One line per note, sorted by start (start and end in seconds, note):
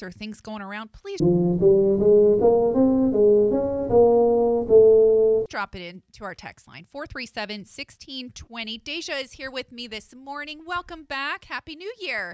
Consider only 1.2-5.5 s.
1.20 1.58 F3
1.60 1.98 G3
1.99 2.37 G#3
2.40 2.74 A#3
2.74 3.12 C4
3.12 3.50 G#3
3.50 3.89 C#4
3.89 4.66 A#3
4.68 5.45 A3